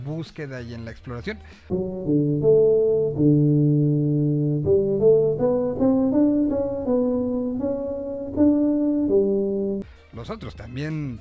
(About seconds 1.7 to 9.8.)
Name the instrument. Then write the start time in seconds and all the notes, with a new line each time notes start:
tuba
1.70 F#3
2.05 D3
2.41 A3
3.16 D3
4.65 G3
4.99 A3
5.38 B3
5.79 C4
6.12 D4
6.49 C#4
6.85 B3
7.59 C#4
8.36 D4
9.08 G3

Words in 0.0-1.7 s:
búsqueda y en la exploración.